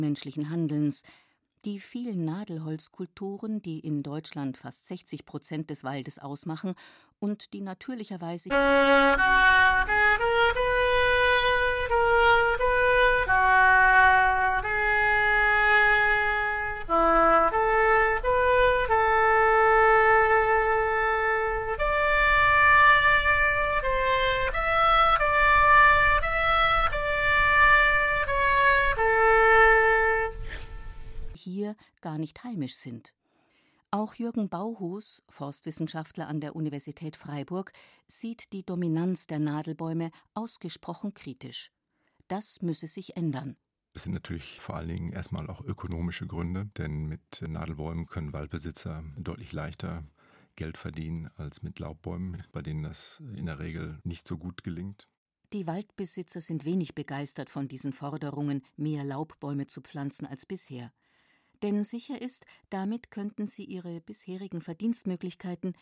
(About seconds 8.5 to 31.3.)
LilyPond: \new Staff \with { instrumentName = "oboe" } { \time 4/4 \tempo 4 = 88 cis'4 fis'4 gis'8 ais'8 b'4~ | b'4 ais'4 b'4 fis'4~ | fis'4 gis'2.~ | gis'16 e'4 a'4 b'4 a'8.~ |
a'2.~ a'8 d''8~ | d''2~ d''8 c''4 e''8~ | e''8 d''4. e''4 d''4~ | d''4 cis''4 a'2 | }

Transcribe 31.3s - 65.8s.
hier gar nicht heimisch sind. Auch Jürgen Bauhus, Forstwissenschaftler an der Universität Freiburg, sieht die Dominanz der Nadelbäume ausgesprochen kritisch. Das müsse sich ändern. Es sind natürlich vor allen Dingen erstmal auch ökonomische Gründe, denn mit Nadelbäumen können Waldbesitzer deutlich leichter Geld verdienen als mit Laubbäumen, bei denen das in der Regel nicht so gut gelingt. Die Waldbesitzer sind wenig begeistert von diesen Forderungen, mehr Laubbäume zu pflanzen als bisher. Denn sicher ist, damit könnten sie ihre bisherigen Verdienstmöglichkeiten